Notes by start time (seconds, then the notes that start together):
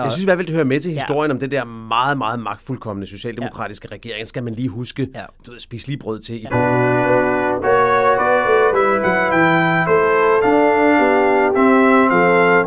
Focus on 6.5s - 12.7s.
6.50 B2 D4 F#4 B4
7.05 B3
7.62 A#3 F#4 C#5
8.16 B3 B4 D5
8.45 A3
8.71 G3 E4 E5
9.03 F#3 F#5
9.31 E3 G5
9.86 A3 A4 C5
10.41 D4 F5
10.97 B3 G4
11.54 C4 E5
12.09 F3 A4 F5